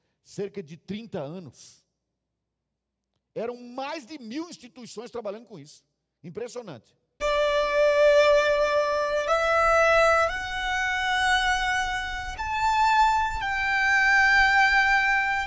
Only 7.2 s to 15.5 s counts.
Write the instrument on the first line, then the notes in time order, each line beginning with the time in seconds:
violin
7.20 D5
9.27 E5
10.29 F#5
12.37 A5
13.41 G5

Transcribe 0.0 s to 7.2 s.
Cerca de 30 anos. Eram mais de mil instituições trabalhando com isso. Impressionante.